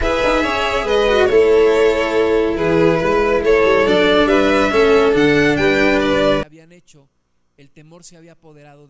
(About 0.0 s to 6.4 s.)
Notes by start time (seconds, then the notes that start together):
0.00 E4 G#4 B4 E5
0.23 D#4
0.42 C#4 C#5
0.83 G#3 B4 D#5
1.08 F#4
1.25 A3 E4 A4 C#5
2.56 E3 G#4 B4
2.99 G#3 B4
3.43 A3 A4 C#5
3.64 G3
3.86 F#3 D4 D5
4.25 G3 B4 E5
4.71 A3 C#4 A4
5.12 D3 D4 F#5
5.56 G3 B4 G5
6.00 D5